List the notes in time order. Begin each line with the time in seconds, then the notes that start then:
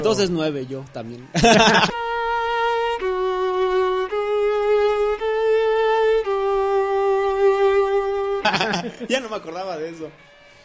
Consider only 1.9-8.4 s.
1.90 A#4
3.00 F#4
4.09 G#4
5.19 A4
6.24 G4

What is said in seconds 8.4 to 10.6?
ya no me acordaba de eso.